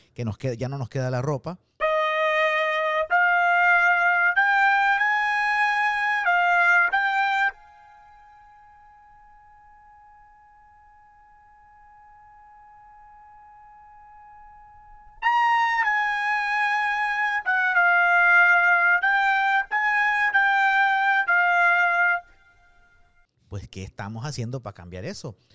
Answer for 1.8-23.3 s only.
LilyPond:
\new Staff \with { instrumentName = "trumpet" } { \time 4/4 \tempo 4 = 94 dis''2 f''2 | g''4 gis''2 f''4 | g''4 gis''2.~ | gis''1~ |
gis''1~ | gis''4 ais''4 gis''2~ | gis''8 fis''8 f''2 g''4 | gis''4 g''4. f''4. | }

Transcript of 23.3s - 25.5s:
pues ¿qué estamos haciendo para cambiar eso?